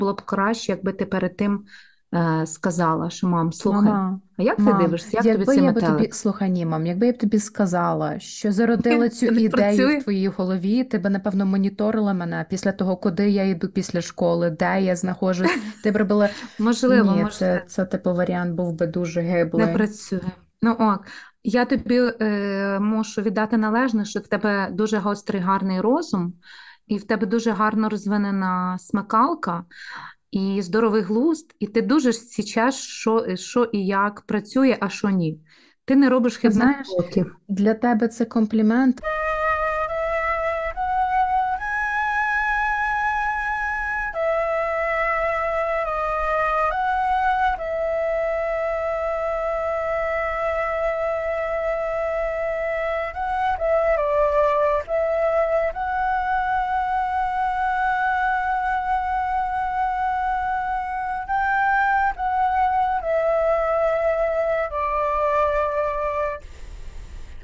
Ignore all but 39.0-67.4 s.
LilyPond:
\new Staff \with { instrumentName = "flute" } { \time 4/4 \tempo 4 = 70 dis''4 e''4 fis''4 gis''4~ | gis''2 e''2 | dis''4 fis''4 e''2~ | e''1~ |
e''8 fis''8 e''8 d''4 e''4 fis''8~ | fis''1~ | fis''2 g''4 fis''4 | e''2 d''2 | }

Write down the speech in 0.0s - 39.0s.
було б краще, якби ти перед тим сказала, що мам, слухай, Мама, а як мам, ти дивишся? Як якби тобі цей я метелик? тобі слухай, ні, мам, якби я б тобі сказала, що зародила цю ідею працює? в твоїй голові, ти би напевно моніторила мене після того, куди я йду після школи, де я знаходжусь. Ти б робила Можливо, ні, можливо. це, це типу варіант був би дуже гиблий. Не працює. Ну ок, я тобі е, можу віддати належне, що в тебе дуже гострий гарний розум, і в тебе дуже гарно розвинена смикалка і здоровий глузд, і ти дуже січеш, що, що і як працює, а що ні. Ти не робиш хибних знаєш, кроків. Для тебе це комплімент,